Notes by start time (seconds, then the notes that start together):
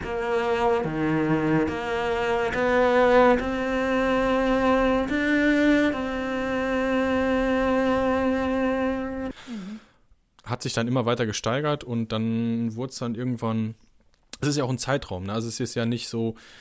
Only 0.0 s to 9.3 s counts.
0.03 A#3
0.84 D#3
1.68 A#3
2.54 B3
3.39 C4
5.09 D4
5.92 C4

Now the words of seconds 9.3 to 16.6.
Mhm hat sich dann immer weiter gesteigert und dann wurde es dann irgendwann, es ist ja auch ein Zeitraum, ne? also es ist ja nicht so,